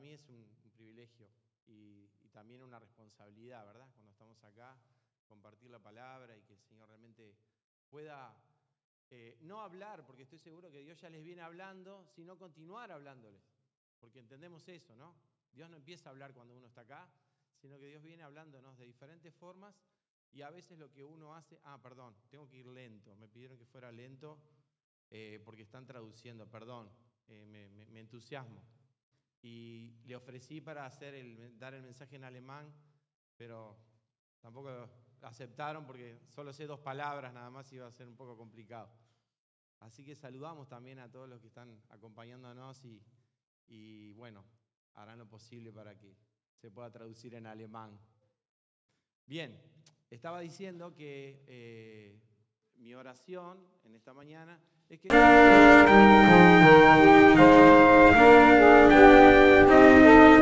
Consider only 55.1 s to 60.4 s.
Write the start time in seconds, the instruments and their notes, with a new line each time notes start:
55.10 double bass A#3, cello D4, saxophone A#4, trumpet F5
55.50 double bass G#3
55.87 double bass G3, cello D#4, trumpet G5
56.24 double bass F3, saxophone G#4
56.61 double bass D#3, saxophone A#4
56.97 saxophone G4
57.36 double bass G#3, saxophone C5, trumpet F5
58.14 double bass A#3, cello D4, saxophone A#4
58.56 saxophone G#4
58.89 double bass B3, saxophone G4, trumpet G5
59.67 double bass C4, cello D#4, trumpet D#5
60.02 saxophone A4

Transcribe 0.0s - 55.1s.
mí es un, privilegio y, también una responsabilidad, ¿verdad? Cuando estamos acá, compartir la palabra y que el Señor realmente pueda no hablar, porque estoy seguro que Dios ya les viene hablando, sino continuar hablándoles, porque entendemos eso, ¿no? Dios no empieza a hablar cuando uno está acá, sino que Dios viene hablándonos de diferentes formas y a veces lo que uno hace, ah, perdón, tengo que ir lento, me pidieron que fuera lento eh, porque están traduciendo, perdón, eh, me, entusiasmo. Y le ofrecí para hacer el, dar el mensaje en alemán, pero tampoco aceptaron porque solo sé dos palabras nada más iba a ser un poco complicado. Así que saludamos también a todos los que están acompañándonos y, y bueno, harán lo posible para que se pueda traducir en alemán. Bien, estaba diciendo que eh, mi oración en esta mañana es que